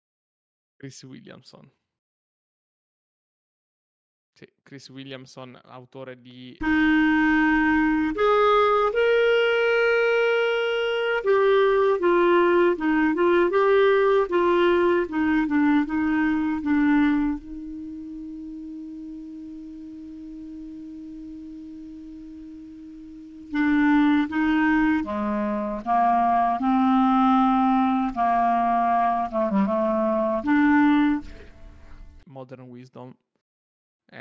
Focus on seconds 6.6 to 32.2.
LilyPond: \new Staff \with { instrumentName = "clarinet" } { \time 4/4 \tempo 4 = 78 dis'2 gis'4 ais'4~ | ais'2 g'4 f'4 | dis'8 f'8 g'4 f'4 dis'8 d'8 | dis'4 d'4 dis'2~ |
dis'1~ | dis'2 d'4 dis'4 | gis4 ais4 c'2 | ais4. a16 g16 a4 d'4 | }